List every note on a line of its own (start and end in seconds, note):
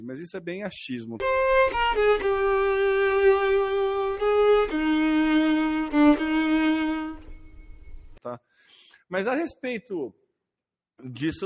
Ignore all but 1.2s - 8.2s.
1.20 1.70 C5
1.72 1.95 A#4
1.95 2.20 G#4
2.21 4.19 G4
4.19 4.68 G#4
4.70 5.91 D#4
5.91 6.16 D4
6.18 7.17 D#4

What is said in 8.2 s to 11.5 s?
tá? Mas a respeito disso,